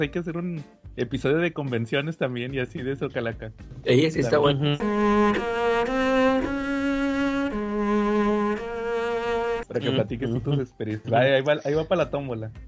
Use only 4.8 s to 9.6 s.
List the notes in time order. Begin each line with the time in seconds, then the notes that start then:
4.80 G#3
5.36 A#3
5.86 C4
6.45 C#4
7.51 G#3
8.56 A#3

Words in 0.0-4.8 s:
Hay que hacer un episodio de convenciones también y así de eso, Calaca. Sí está bueno.